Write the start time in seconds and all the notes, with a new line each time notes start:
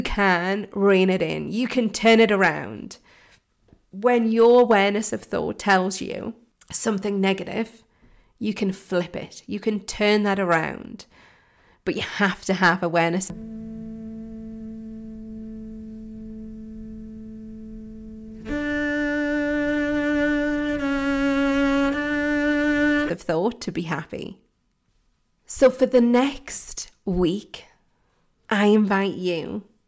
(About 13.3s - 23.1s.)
13.30 A3
18.49 D4
20.79 C#4
21.92 D4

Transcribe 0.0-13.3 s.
can rein it in. You can turn it around. When your awareness of thought tells you something negative, you can flip it. You can turn that around. But you have to have awareness